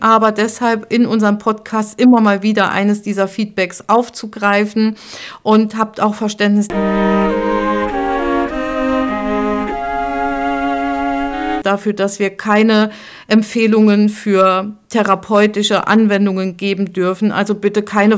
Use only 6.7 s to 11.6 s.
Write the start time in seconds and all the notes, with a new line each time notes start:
6.70 G3 D#4 A#4 D#5
7.29 G#3 C5
7.62 G#4
7.88 A#3 C#4 G4 C#5
8.18 F4
8.48 C4 D#4 D#5
9.08 G#3 G#4
9.66 C#4 F5
11.30 D#4 F#5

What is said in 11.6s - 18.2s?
dafür, dass wir keine Empfehlungen für therapeutische Anwendungen geben dürfen. Also bitte keine